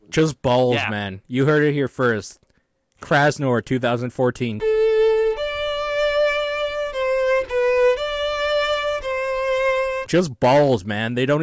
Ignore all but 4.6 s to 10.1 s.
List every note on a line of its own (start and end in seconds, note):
4.60 5.36 A4
5.36 6.92 D5
6.92 7.45 C5
7.49 7.97 B4
7.97 9.01 D5
9.02 10.06 C5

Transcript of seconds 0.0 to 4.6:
Just balls, Yeah. man. You heard it here first. Kraznor 2014.